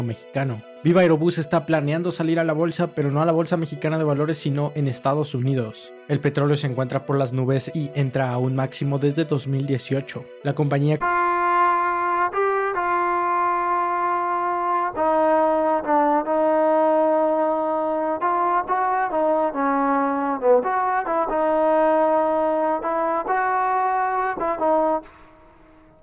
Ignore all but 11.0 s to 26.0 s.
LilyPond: \new Staff \with { instrumentName = "trombone" } { \time 4/4 \tempo 4 = 137 f'2. g'4 | f'1~ | f'4 dis'2 d'4 | dis'1~ |
dis'8 f'4 fis'4 dis'4 cis'8~ | cis'4. b8 fis'4 e'8 dis'8~ | dis'2. e'4 | fis'2~ fis'8 e'8 dis'4 | }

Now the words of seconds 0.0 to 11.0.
mexicano. Viva Aerobús está planeando salir a la bolsa, pero no a la bolsa mexicana de valores, sino en Estados Unidos. El petróleo se encuentra por las nubes y entra a un máximo desde 2018. La compañía